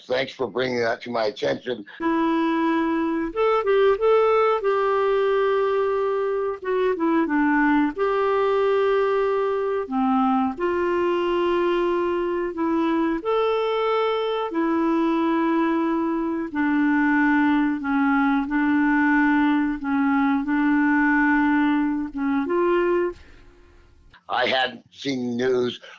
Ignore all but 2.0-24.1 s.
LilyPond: \new Staff \with { instrumentName = "clarinet" } { \time 4/4 \tempo 4 = 91 e'2 a'8 g'8 a'4 | g'2. fis'8 e'8 | d'4 g'2. | c'4 f'2. |
e'4 a'2 e'4~ | e'2 d'2 | cis'4 d'2 cis'4 | d'2~ d'8 cis'8 f'4 | }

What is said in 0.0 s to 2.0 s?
Thanks for bringing that to my attention.